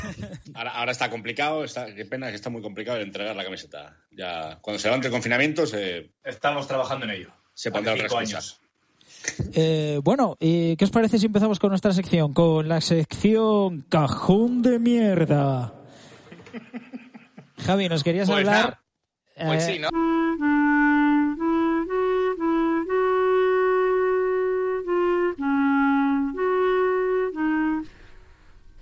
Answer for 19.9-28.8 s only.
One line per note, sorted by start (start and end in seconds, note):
19.90 20.37 E4
20.37 21.36 D4
21.36 21.85 E4
21.85 22.35 F#4
22.36 22.85 E4
22.85 24.83 F#4
24.83 25.33 F4
25.37 26.33 C#4
26.33 27.32 F#4
27.32 27.81 D#4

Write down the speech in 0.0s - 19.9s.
Ahora, ahora está complicado, está, qué pena que está muy complicado el entregar la camiseta. Ya, cuando se levante el confinamiento se, Estamos trabajando en ello. se pondrá Hace otra cinco excusa. años. Eh, bueno, ¿y ¿qué os parece si empezamos con nuestra sección? Con la sección Cajón de Mierda. Javi, nos querías Pues hablar nada. Pues eh, sí, ¿no?